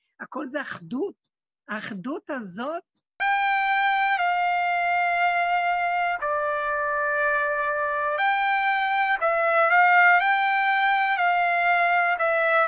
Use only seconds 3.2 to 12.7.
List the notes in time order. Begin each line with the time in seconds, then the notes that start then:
3.20 G5
4.18 F5
6.21 D5
8.17 G5
9.20 E5
9.70 F5
10.20 G5
11.17 F5
12.19 E5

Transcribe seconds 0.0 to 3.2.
הכל זה אחדות. האחדות הזאת,